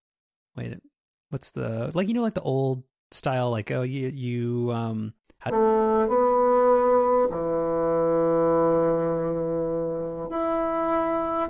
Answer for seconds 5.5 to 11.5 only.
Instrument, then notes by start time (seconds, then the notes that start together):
bassoon
5.50 A3
6.07 B3
7.29 E3
10.29 E4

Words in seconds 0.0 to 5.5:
wait what's the like you know like the old style like oh you you um how